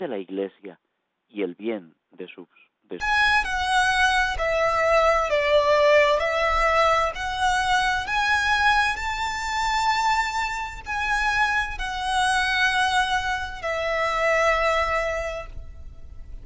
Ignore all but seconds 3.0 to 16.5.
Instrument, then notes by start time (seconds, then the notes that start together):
violin
3.00 G#5
3.44 F#5
4.38 E5
5.30 D5
6.19 E5
7.15 F#5
8.06 G#5
8.96 A5
10.85 G#5
11.78 F#5
13.61 E5